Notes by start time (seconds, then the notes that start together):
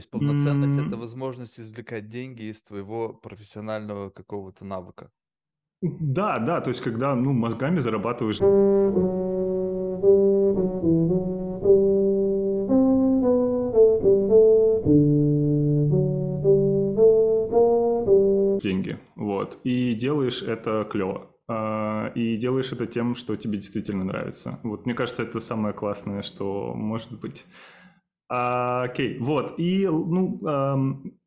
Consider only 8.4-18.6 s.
8.40 G3
8.94 F#3
10.01 G3
10.55 F#3
10.82 E3
11.08 F#3
11.63 G3
12.68 C4
13.22 B3
13.73 A3
14.02 G3
14.28 A3
14.85 D3
15.90 F#3
16.43 G3
16.95 A3
17.51 A#3
18.06 G3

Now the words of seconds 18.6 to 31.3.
деньги, вот, и делаешь это клево, а, и делаешь это тем, что тебе действительно нравится. Вот, мне кажется, это самое классное, что может быть. А, окей, вот, и, ну,